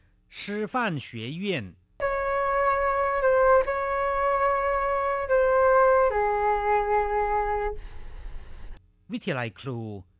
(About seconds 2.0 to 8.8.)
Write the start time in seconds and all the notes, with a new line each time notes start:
2.00 C#5
3.21 C5
3.65 C#5
5.28 C5
6.10 G#4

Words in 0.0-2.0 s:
ชื่อฟานเฉวยเยี่ยน